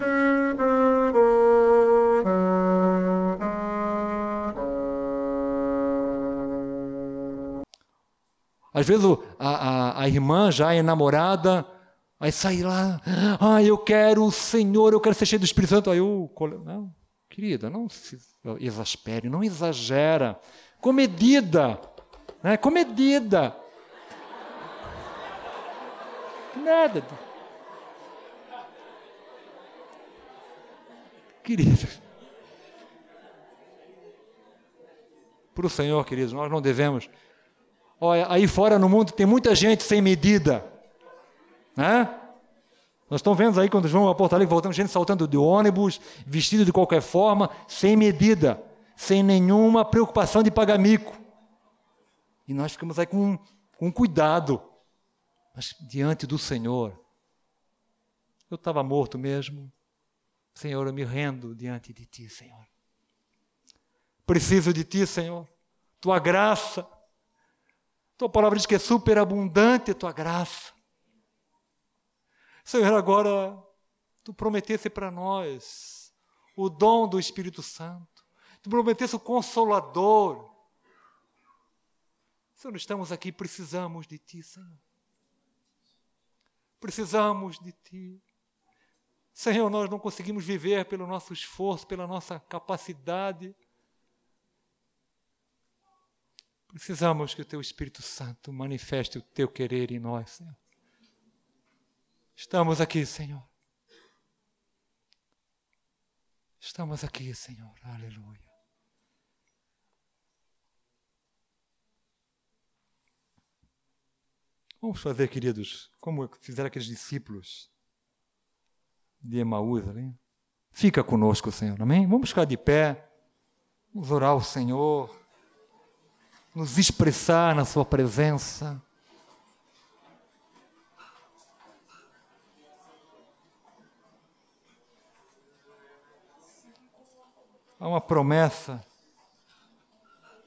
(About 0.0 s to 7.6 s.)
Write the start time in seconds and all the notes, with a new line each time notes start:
0.00 C#4
0.58 C4
1.13 A#3
2.23 F#3
3.40 G#3
4.54 C#3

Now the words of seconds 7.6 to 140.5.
Às vezes a, a, a irmã já é namorada, aí sai lá, ah, eu quero o Senhor, eu quero ser cheio do Espírito Santo. Aí o não, querida, não se exaspere, não exagera. Com medida, né? com medida. Nada. Queridos, para o Senhor, queridos, nós não devemos. Olha, aí fora no mundo tem muita gente sem medida. Né? Nós estamos vendo aí quando vamos a Porto Alegre, voltamos gente saltando de ônibus, vestido de qualquer forma, sem medida, sem nenhuma preocupação de pagar mico. E nós ficamos aí com, com cuidado. Mas diante do Senhor, eu estava morto mesmo, Senhor, eu me rendo diante de Ti, Senhor. Preciso de Ti, Senhor. Tua graça. Tua palavra diz que é superabundante a Tua graça. Senhor, agora Tu prometesse para nós o dom do Espírito Santo. Tu prometesse o Consolador. Senhor, estamos aqui, precisamos de Ti, Senhor. Precisamos de Ti. Senhor, nós não conseguimos viver pelo nosso esforço, pela nossa capacidade. Precisamos que o Teu Espírito Santo manifeste o Teu querer em nós, Senhor. Estamos aqui, Senhor. Estamos aqui, Senhor. Aleluia. Vamos fazer, queridos, como fizeram aqueles discípulos de Emaús ali. Fica conosco, Senhor, amém? Vamos ficar de pé, vamos orar ao Senhor, nos expressar na Sua presença. Há uma promessa.